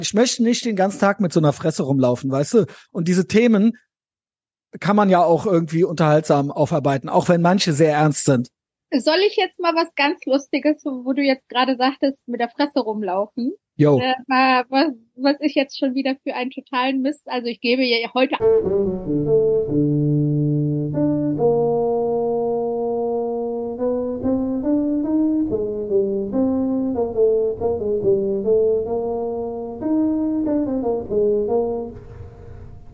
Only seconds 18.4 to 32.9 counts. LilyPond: \new Staff \with { instrumentName = "tuba" } { \time 4/4 \tempo 4 = 142 a8 g8 fis8 d8 a4 d4~ | d2 d'4 ais4~ | ais1~ | ais8. b4 c'4 d'4 dis'16~ |
dis'8. gis4 g4 c'4~ c'16~ | c'16 ais8 a4 ais8 gis8 g4 a16~ | a8. ais2~ ais16 dis'4~ | dis'8 d'8 c'8 ais8 gis4 ais4 | }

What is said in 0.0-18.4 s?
Ich möchte nicht den ganzen Tag mit so einer Fresse rumlaufen, weißt du? Und diese Themen kann man ja auch irgendwie unterhaltsam aufarbeiten, auch wenn manche sehr ernst sind. Soll ich jetzt mal was ganz Lustiges, wo du jetzt gerade sagtest, mit der Fresse rumlaufen? Jo. Äh, was, was ich jetzt schon wieder für einen totalen Mist, also ich gebe ja heute